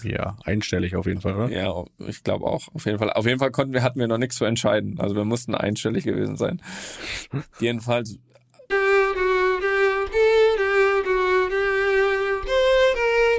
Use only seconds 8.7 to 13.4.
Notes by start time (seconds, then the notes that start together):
8.70 G4
9.15 F#4
9.60 G4
10.12 A4
10.57 G4
11.04 F#4
11.50 G4
12.47 C5
12.94 A#4